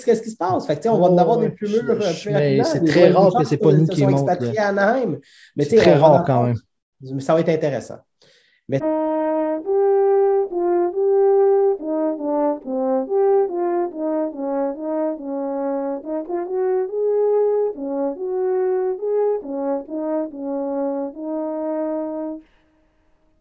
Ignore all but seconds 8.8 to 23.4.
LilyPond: \new Staff \with { instrumentName = "horn" } { \time 4/4 \tempo 4 = 141 dis'2 g'2 | f'4 g'2 dis'4 | d'4 c'4 g'4 f'4 | dis'4 cis'4 dis'4 cis'4~ |
cis'4 dis'8 f'8 fis'4 gis'4~ | gis'4 cis'4 fis'2 | gis'4 cis'4 dis'4 cis'4~ | cis'4 dis'2. | }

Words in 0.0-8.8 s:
qu'est-ce qui se passe? Fait on va en avoir des plus mûrs. C'est très rare que ce n'est pas nous qui montent. C'est très rare quand même. Ça va être intéressant. Mais